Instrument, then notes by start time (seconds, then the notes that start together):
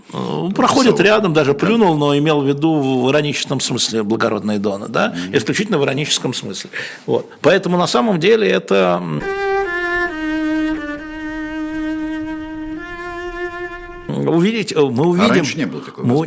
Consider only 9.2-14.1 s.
cello
9.21 G4
9.65 F4
10.09 D#4
10.77 D4
10.98 D#4
12.76 F4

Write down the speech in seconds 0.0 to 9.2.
Ну, Проходит рядом, даже плюнул, но имел в виду в ироническом смысле благородные доны, да, исключительно в ироническом смысле. Вот. Поэтому на самом деле это